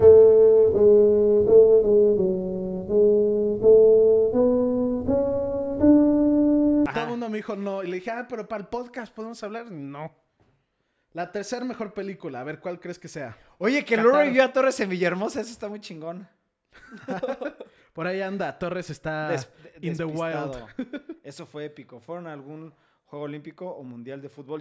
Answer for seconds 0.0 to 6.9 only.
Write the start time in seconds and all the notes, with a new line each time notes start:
0.00 A3
0.73 G#3
1.46 A3
1.82 G#3
2.17 F#3
2.88 G#3
3.61 A3
4.32 B3
5.07 C#4
5.80 D4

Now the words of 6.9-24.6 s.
y todo el mundo me dijo no. Y le dije, ah, pero para el podcast podemos hablar. No. La tercera mejor película. A ver, ¿cuál crees que sea? Oye, que. Laura y yo a Torres en Villahermosa, eso está muy chingón. Por ahí anda, Torres está Des- de- in the wild. Eso fue épico. ¿Fueron a algún juego olímpico o mundial de fútbol?